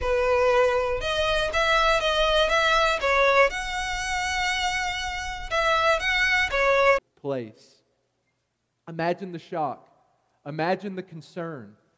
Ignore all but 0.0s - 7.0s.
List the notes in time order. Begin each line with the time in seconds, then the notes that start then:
0.01 B4
1.00 D#5
1.53 E5
2.00 D#5
2.49 E5
3.00 C#5
3.50 F#5
5.50 E5
5.99 F#5
6.50 C#5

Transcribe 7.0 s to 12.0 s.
place. Imagine the shock Imagine the concern.